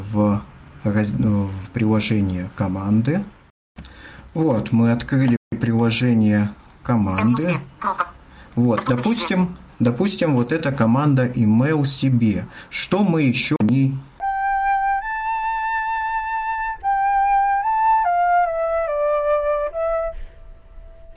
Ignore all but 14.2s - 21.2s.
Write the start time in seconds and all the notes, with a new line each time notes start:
14.20 G5
15.00 A5
16.82 G5
17.62 A5
18.04 F5
18.46 E5
18.87 D5
19.72 E5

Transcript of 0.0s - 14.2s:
в, раз- в приложение команды. Вот, мы открыли приложение команды. Кнопка. Вот, допустим, допустим, вот эта команда email себе. Что мы еще о ней,